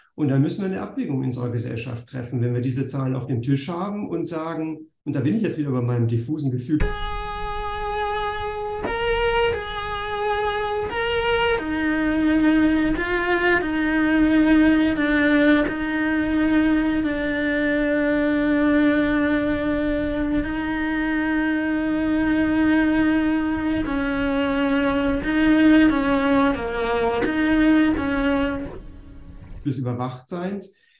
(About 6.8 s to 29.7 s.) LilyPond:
\new Staff \with { instrumentName = "cello" } { \time 4/4 \tempo 4 = 88 gis'2. ais'4 | gis'2 ais'4 dis'4~ | dis'4 f'4 dis'2 | d'4 dis'2 d'4~ |
d'1 | dis'1~ | dis'4 cis'2 dis'4 | cis'4 ais4 dis'4 cis'4 | }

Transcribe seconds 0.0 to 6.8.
Und da müssen wir eine Abwägung in unserer Gesellschaft treffen, wenn wir diese Zahlen auf dem Tisch haben und sagen, und da bin ich jetzt wieder bei meinem diffusen Gefühl